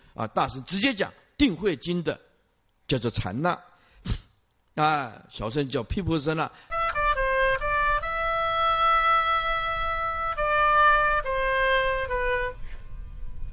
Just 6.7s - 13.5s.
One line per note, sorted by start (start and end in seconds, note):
6.70 6.91 E5
6.94 7.15 D5
7.15 7.58 C5
7.60 8.01 D5
8.01 10.36 E5
10.36 11.22 D5
11.24 12.08 C5
12.08 12.51 B4